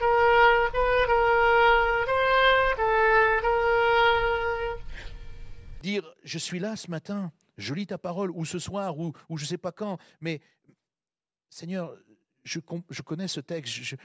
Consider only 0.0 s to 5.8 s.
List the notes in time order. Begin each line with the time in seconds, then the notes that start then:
0.00 A#4
0.73 B4
1.08 A#4
2.06 C5
2.77 A4
3.42 A#4